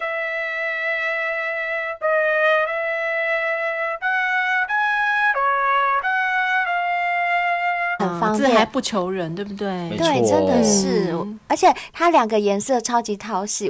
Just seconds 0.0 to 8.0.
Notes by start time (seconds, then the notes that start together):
0.00 E5
2.01 D#5
2.66 E5
4.00 F#5
4.68 G#5
5.34 C#5
6.02 F#5
6.65 F5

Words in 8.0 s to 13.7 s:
很方便，这还不求人，对不对？对，真的是，而且它两个颜色超级讨喜。